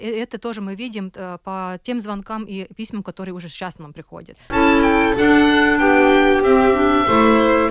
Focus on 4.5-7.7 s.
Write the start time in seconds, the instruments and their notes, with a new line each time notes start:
4.50 double bass C#4, clarinet E4, violin A4, oboe A5
4.82 oboe G5
5.17 clarinet D4, double bass D4, oboe F#5
5.78 double bass B3, violin G4, oboe G5
6.42 double bass C4, clarinet C4, oboe E5
6.73 clarinet D4
7.05 double bass A3, clarinet E4, violin C5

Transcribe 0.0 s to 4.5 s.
И это тоже мы видим э, по тем звонкам и письмам, которые уже сейчас нам приходят.